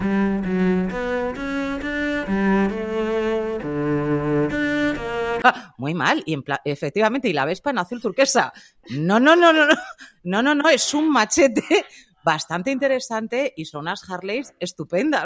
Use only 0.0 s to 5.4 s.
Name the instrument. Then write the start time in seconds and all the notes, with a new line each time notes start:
cello
0.00 G3
0.44 F#3
0.90 B3
1.35 C#4
1.81 D4
2.27 G3
2.69 A3
3.62 D3
4.50 D4
4.95 A#3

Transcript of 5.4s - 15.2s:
muy mal. Y efectivamente, y la Vespa en azul turquesa. No, no, no, no, no, no, no, no, es un machete bastante interesante y son unas Harleys estupendas.